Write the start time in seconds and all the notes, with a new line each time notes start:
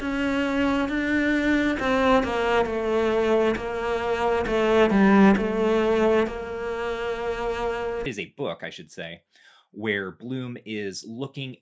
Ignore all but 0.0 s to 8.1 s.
0.00 C#4
0.88 D4
1.79 C4
2.23 A#3
2.65 A3
3.56 A#3
4.46 A3
4.90 G3
5.37 A3
6.26 A#3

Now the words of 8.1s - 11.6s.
is a book, I should say, where Bloom is looking